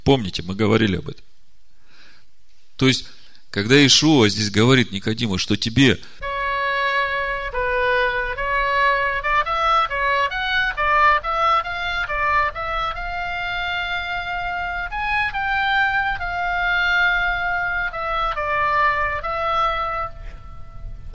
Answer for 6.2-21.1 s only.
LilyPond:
\new Staff \with { instrumentName = "oboe" } { \time 4/4 \tempo 4 = 138 cis''2. b'4~ | b'4 cis''2 d''8 e''8~ | e''8 cis''4 fis''4 d''4 e''8~ | e''8 f''4 d''4 e''4 f''8~ |
f''1 | gis''4 g''2 f''4~ | f''2. e''4 | d''2 e''2 | }